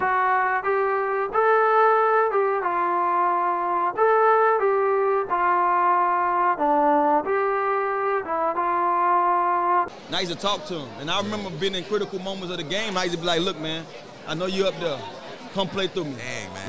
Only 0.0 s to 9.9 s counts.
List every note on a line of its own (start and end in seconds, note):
0.00 0.63 F#4
0.63 1.29 G4
1.33 2.31 A4
2.31 2.62 G4
2.62 3.94 F4
3.97 4.59 A4
4.59 5.25 G4
5.30 6.58 F4
6.58 7.23 D4
7.25 8.24 G4
8.24 8.55 E4
8.55 9.87 F4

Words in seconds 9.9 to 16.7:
And I used to talk to him. And I remember being in critical moments of the game. I used to be like, look, man, I know you're up there. Come play through me. Dang, man.